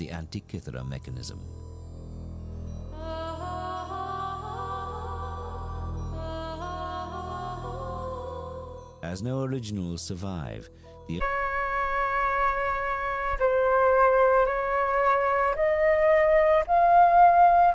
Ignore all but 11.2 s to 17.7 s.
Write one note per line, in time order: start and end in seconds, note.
11.20 13.38 C#5
13.39 14.45 C5
14.45 15.54 C#5
15.55 16.64 D#5
16.66 17.74 F5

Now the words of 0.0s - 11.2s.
the Antikythera mechanism. As no originals survive, the